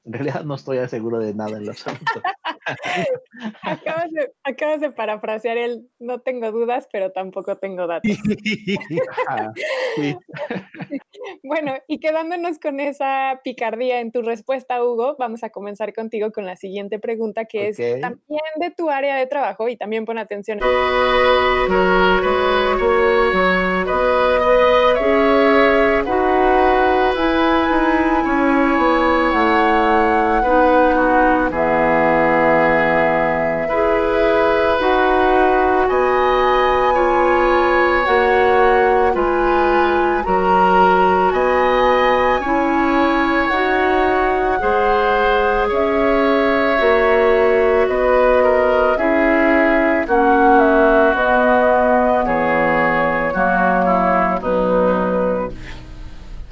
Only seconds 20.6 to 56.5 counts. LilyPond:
<<
  \new Staff \with { instrumentName = "flute" } { \time 4/4 \tempo 4 = 55 dis''4 cis''2 dis''4 | e''4 fis''4 gis''2 | fis''2 e''2~ | e''4 fis''4 gis''2 |
fis''4 gis''4 ais''4 gis''4~ | gis''4 fis''2 e''4~ | e''4 dis''4 e''4 fis''8 e''8 | dis''4 cis''2 b'4 | }
  \new Staff \with { instrumentName = "oboe" } { \time 4/4 b'4 ais'8 b'8 cis''4 b'8 dis''8 | cis''4 b'2 cis''4~ | cis''4 b'8 fis'8 gis'2 | b'2 dis''4 cis''4~ |
cis''4 b'4 ais'4 dis''4 | cis''2 c''4 cis''4~ | cis''4 b'8 ais'8 gis'4 fis'4~ | fis'4 gis'4 fis'8 e'8 dis'4 | }
  \new Staff \with { instrumentName = "clarinet" } { \time 4/4 fis'2.~ fis'8 b'8 | gis'4 fis'4 e'2~ | e'4 dis'4 b2 | gis'4 fis'2 f'4 |
fis'4 f'4 fis'2 | e'4 fis'4 gis'2 | fis'2 e'4 cis'4 | b2 ais4 fis4 | }
  \new Staff \with { instrumentName = "bassoon" } { \time 4/4 b4 fis8 gis8 ais8 fis8 b4 | cis'4 dis'4 e'8 dis'8 cis'8 b8 | a4 b4 e2 | e'4 dis'4 b2 |
ais4 gis4 fis4 b4 | cis'4 dis'4 gis4 cis'4 | ais4 b4 cis'4 ais4 | b4 e4 fis4 b,4 | }
>>